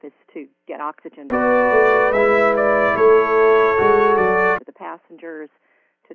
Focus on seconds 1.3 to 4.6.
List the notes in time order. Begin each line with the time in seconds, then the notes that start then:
1.30 B3 F#4 B4 D5
1.70 A3
2.11 G#3 E4 E5
2.56 D5
2.94 A3 A4 C#5
3.77 G#3 F#4
4.16 F#3 D5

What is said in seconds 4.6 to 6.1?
to the passengers to